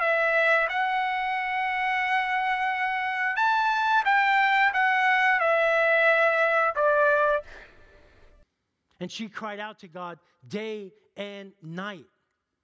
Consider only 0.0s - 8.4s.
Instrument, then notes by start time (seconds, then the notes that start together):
trumpet
0.00 E5
0.69 F#5
3.36 A5
4.05 G5
4.73 F#5
5.39 E5
6.75 D5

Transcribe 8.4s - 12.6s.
And she cried out to God day and night.